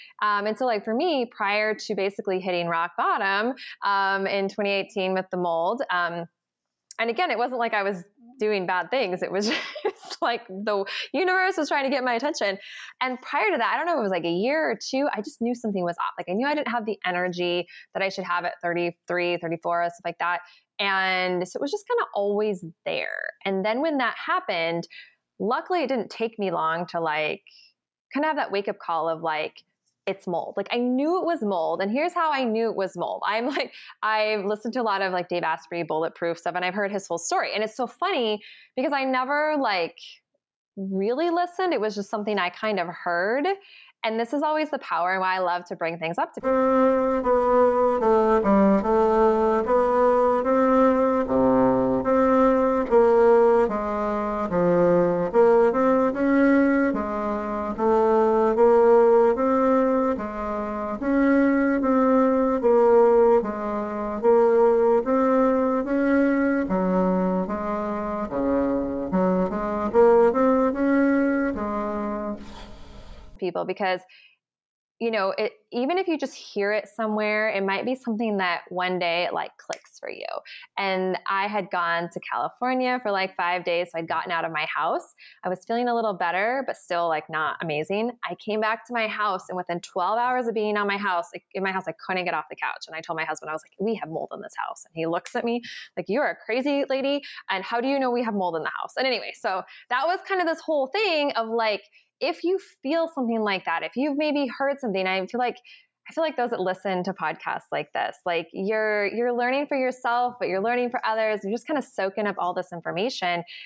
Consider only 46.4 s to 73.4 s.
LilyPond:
\new Staff \with { instrumentName = "bassoon" } { \time 4/4 \tempo 4 = 74 c'4 b4 a8 g8 a4 | b4 c'4 c4 c'4 | ais4 gis4 f4 ais8 c'8 | cis'4 gis4 a4 ais4 |
c'4 gis4 cis'4 c'4 | ais4 gis4 ais4 c'4 | cis'4 fis4 gis4 cis4 | fis8 gis8 ais8 c'8 cis'4 gis4 | }